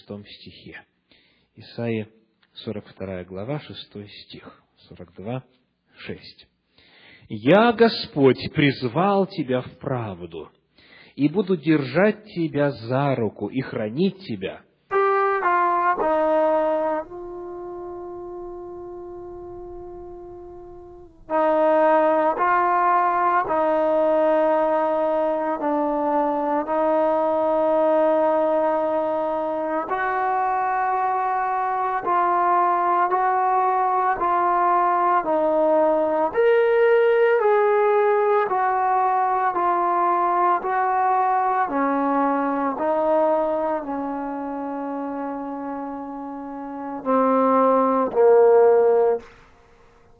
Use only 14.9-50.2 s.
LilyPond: \new Staff \with { instrumentName = "trombone" } { \time 4/4 \tempo 4 = 56 g'8 f'8 dis'4 f'2~ | f'2 dis'4 f'4 | dis'2 d'4 dis'4~ | dis'2 fis'2 |
f'4 fis'4 f'4 dis'4 | ais'4 gis'4 fis'4 f'4 | fis'4 cis'4 dis'4 cis'4~ | cis'2 c'4 ais4 | }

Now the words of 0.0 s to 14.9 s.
стихе. Исаия 42 глава, 6 стих, 42, 6. «Я, Господь, призвал тебя в правду, и буду держать тебя за руку и хранить тебя,